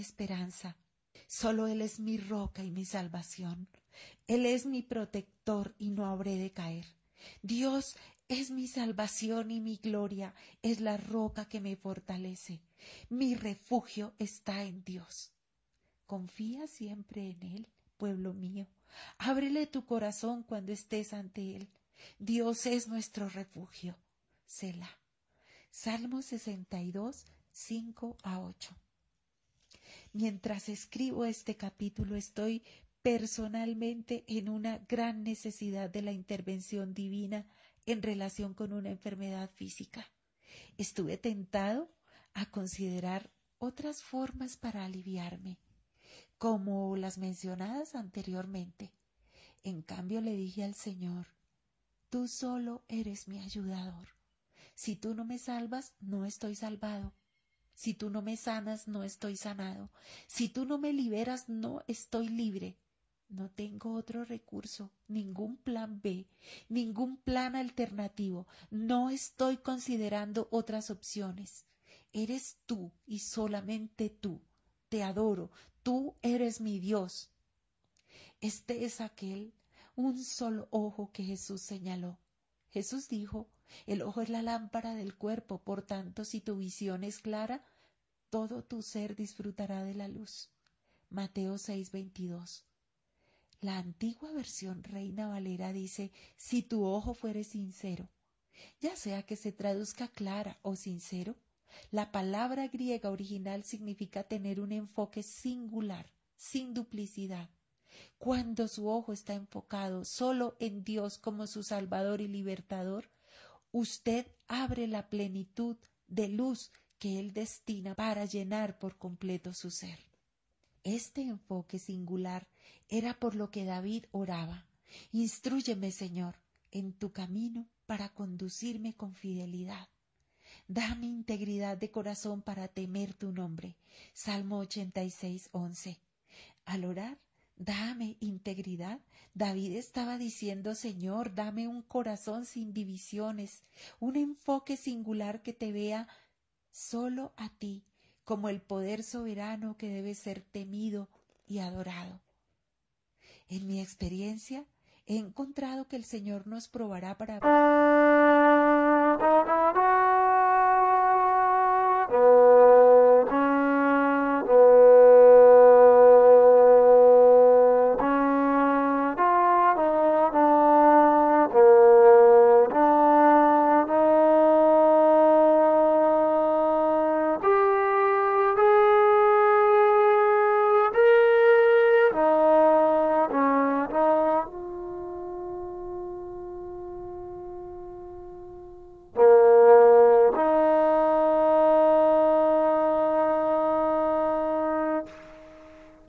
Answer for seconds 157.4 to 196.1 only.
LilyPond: \new Staff \with { instrumentName = "trombone" } { \time 4/4 \tempo 4 = 51 d'4. dis'16 e'16 fis'2 | b4 cis'4 b2~ | b4 cis'4 f'8 dis'8 d'4 | ais4 d'4 dis'2~ |
dis'4 g'4 gis'2 | ais'4 dis'4 cis'8 dis'8 f'4~ | f'2. ais4 | dis'1 | }